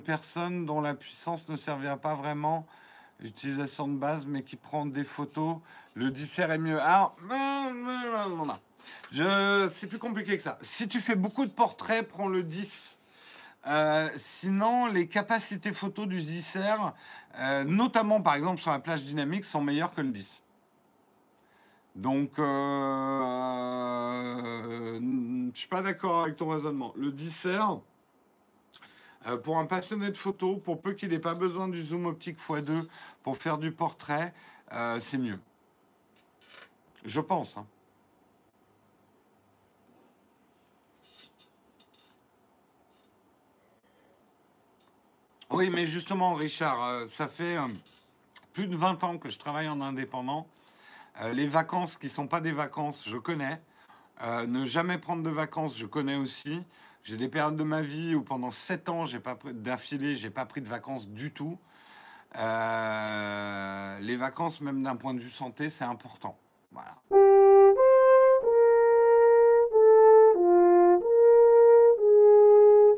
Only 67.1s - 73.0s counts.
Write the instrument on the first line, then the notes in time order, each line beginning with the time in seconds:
horn
67.11 G4
67.76 C5
68.43 A#4
69.71 A4
70.35 F4
71.00 A#4
71.97 G#4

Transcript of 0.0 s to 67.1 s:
personne dont la puissance ne servira pas vraiment Utilisation de base, mais qui prend des photos. Le 10R est mieux. Alors, je, c'est plus compliqué que ça. Si tu fais beaucoup de portraits, prends le 10. Euh, sinon, les capacités photos du 10R, euh, notamment par exemple sur la plage dynamique, sont meilleures que le 10. Donc, euh, je suis pas d'accord avec ton raisonnement. Le 10R, euh, pour un passionné de photo, pour peu qu'il n'ait pas besoin du zoom optique x2 pour faire du portrait, euh, c'est mieux. Je pense. Hein. Oui, mais justement, Richard, euh, ça fait plus de 20 ans que je travaille en indépendant. les vacances qui ne sont pas des vacances, je connais. ne jamais prendre de vacances, je connais aussi. J'ai des périodes de ma vie où pendant 7 ans, j'ai pas d'affilée, j'ai pas pris de vacances du tout. Euh, les vacances, même d'un point de vue santé, c'est important.